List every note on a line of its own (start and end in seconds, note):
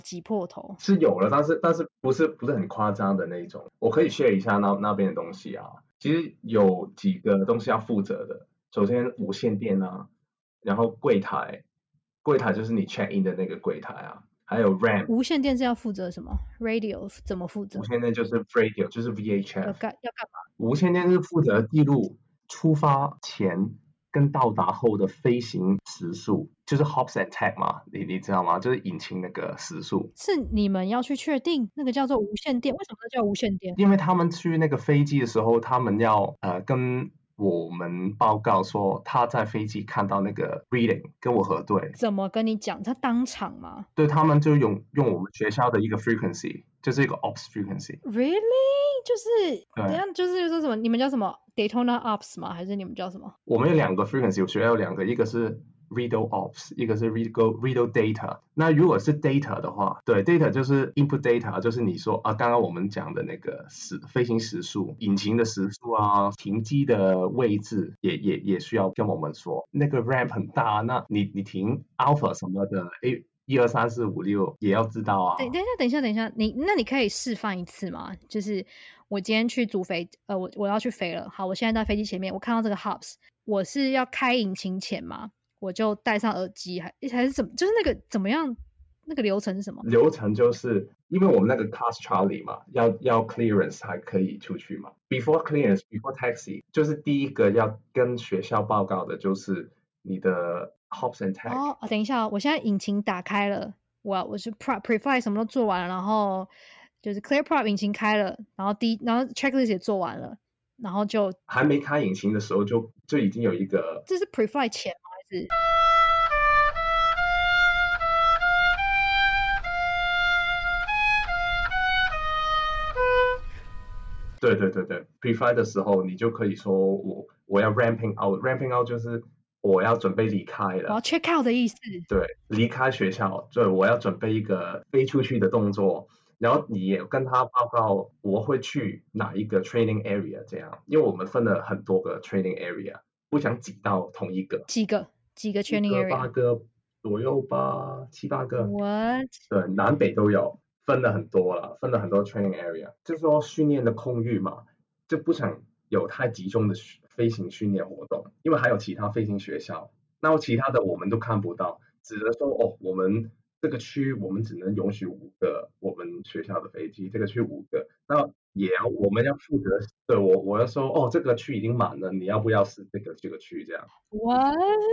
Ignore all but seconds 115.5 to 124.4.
115.50 116.30 E5
116.30 116.71 D5
116.74 117.16 E5
117.16 117.98 F5
117.99 118.39 E5
118.39 118.77 F5
118.77 119.59 G5
119.63 120.87 F5
120.87 121.27 G#5
121.27 121.68 F5
121.70 122.10 F#5
122.10 122.93 D#5
122.95 123.36 B4